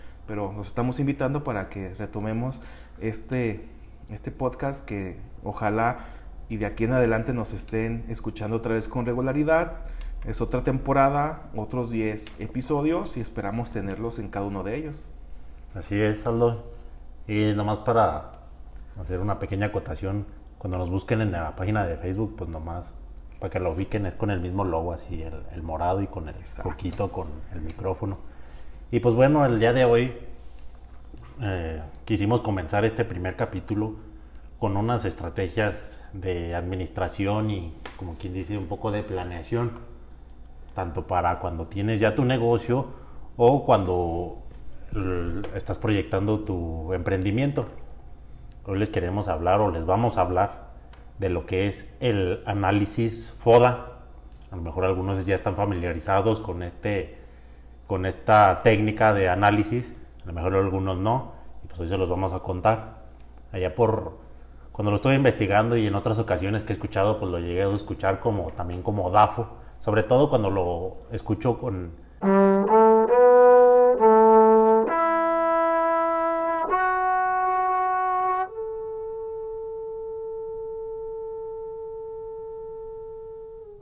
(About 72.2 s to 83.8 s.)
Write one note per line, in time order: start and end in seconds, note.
72.22 72.67 G3
72.67 73.08 A3
73.08 73.97 B3
73.97 74.87 A3
74.88 76.67 E4
76.70 78.47 F#4
78.47 83.82 A4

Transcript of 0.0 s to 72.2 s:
Pero nos estamos invitando para que retomemos este, este podcast que ojalá y de aquí en adelante nos estén escuchando otra vez con regularidad. Es otra temporada, otros 10 episodios y esperamos tenerlos en cada uno de ellos. Así es, Aldo. Y nomás para hacer una pequeña acotación, cuando nos busquen en la página de Facebook, pues nomás para que lo ubiquen es con el mismo logo, así el, morado y con el poquito con el micrófono. Y pues bueno, el día de hoy eh, quisimos comenzar este primer capítulo con unas estrategias de administración y, como quien dice, un poco de planeación, tanto para cuando tienes ya tu negocio o cuando estás proyectando tu emprendimiento. Hoy les queremos hablar o les vamos a hablar de lo que es el análisis FODA. A lo mejor algunos ya están familiarizados con, este, con esta técnica de análisis, a lo mejor algunos no, y pues hoy se los vamos a contar. Allá por cuando lo estoy investigando y en otras ocasiones que he escuchado, pues lo llegué a escuchar como también como DAFO, sobre todo cuando lo escucho con